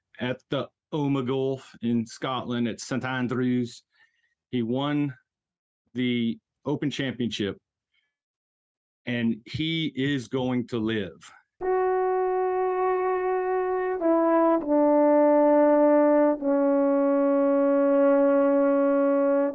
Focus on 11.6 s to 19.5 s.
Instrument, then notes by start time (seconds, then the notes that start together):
horn
11.61 F#4
14.00 E4
14.61 D4
16.39 C#4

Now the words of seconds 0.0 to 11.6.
at the home of golf in Scotland at St Andrews, he won the Open Championship and he is going to LIV.